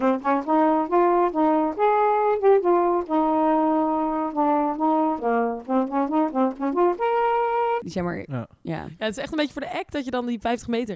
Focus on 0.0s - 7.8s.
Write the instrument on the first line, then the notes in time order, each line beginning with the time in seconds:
saxophone
0.00 C4
0.21 C#4
0.45 D#4
0.88 F4
1.31 D#4
1.76 G#4
2.38 G4
2.60 F4
3.06 D#4
4.32 D4
4.76 D#4
5.18 A#3
5.66 C4
5.88 C#4
6.08 D#4
6.31 C4
6.57 C#4
6.73 F4
6.98 A#4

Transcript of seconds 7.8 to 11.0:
Zeg maar... Ja, Ja. Ja, het is echt een beetje voor de act dat je dan die 50 meter